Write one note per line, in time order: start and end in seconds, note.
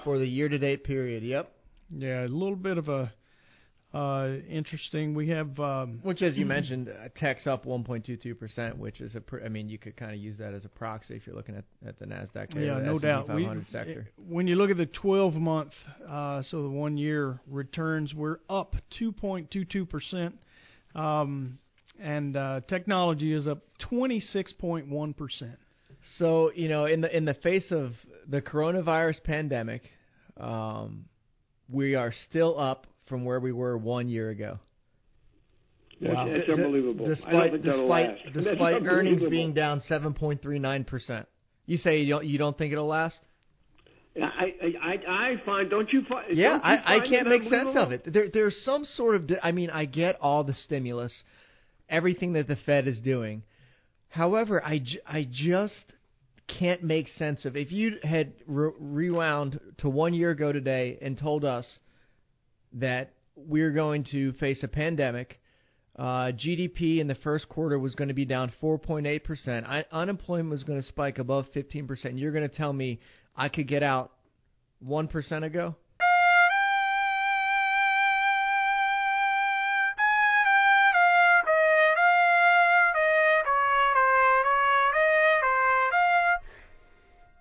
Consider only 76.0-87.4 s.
76.00 76.49 F5
76.49 79.96 G5
79.97 80.45 G#5
80.45 80.93 G5
80.93 81.43 F5
81.46 81.95 D#5
81.95 82.94 F5
82.94 83.43 D#5
83.45 83.94 C#5
83.94 84.43 C5
84.43 84.93 C#5
84.93 85.42 D#5
85.42 85.91 C5
85.91 86.40 F5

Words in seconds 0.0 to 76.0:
for the year to date period. Yep. Yeah, a little bit of a uh, interesting. We have um, Which, as you mentioned, uh, tech's up 1.22 percent, which is a. Pr- I mean, you could kind of use that as a proxy if you're looking at, at the Nasdaq. or yeah, the no S&P doubt. We, 500 sector. when you look at the 12 month, uh, so the one year returns, we're up 2.22 percent, um, and uh, technology is up 26.1 percent. So you know, in the in the face of the coronavirus pandemic, um, we are still up from where we were one year ago. That's, that's D- unbelievable. I don't Despite think that'll last. despite That's despite earnings being down 7.39 percent. You say you don't you don't think it'll last? I, I, I, I find. Don't you find? Yeah, don't you I, I can't make sense of it. There, there's some sort of. I mean, I get all the stimulus, everything that the Fed is doing. However, I I just can't make sense of. If you had re- rewound to one year ago today and told us that we're going to face a pandemic, uh, GDP in the first quarter was going to be down 4.8 percent, unemployment was going to spike above 15 percent. You're going to tell me I could get out one percent ago?